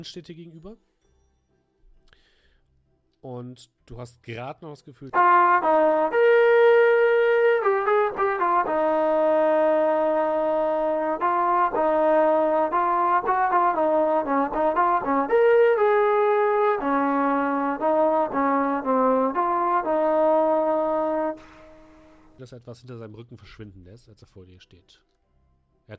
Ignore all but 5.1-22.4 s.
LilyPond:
\new Staff \with { instrumentName = "trombone" } { \time 4/4 \tempo 4 = 118 f'4 dis'4 ais'2~ | ais'4 g'8 gis'8 g'8 f'8 dis'4~ | dis'1 | f'4 dis'2 f'4 |
fis'8 f'8 dis'4 cis'8 dis'8 f'8 cis'8 | ais'4 gis'2 cis'4~ | cis'4 dis'4 cis'4 c'4 | f'4 dis'2. | }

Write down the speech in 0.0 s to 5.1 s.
steht dir gegenüber. Und du hast gerade noch das Gefühl,